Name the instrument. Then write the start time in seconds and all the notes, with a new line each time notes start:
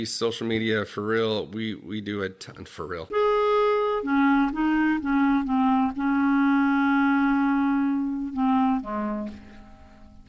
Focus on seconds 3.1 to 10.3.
clarinet
3.10 G#4
4.03 C#4
4.52 D#4
5.00 C#4
5.44 C4
5.95 C#4
8.33 C4
8.80 G#3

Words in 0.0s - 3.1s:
OliBea, social media for real. We we do a ton for real.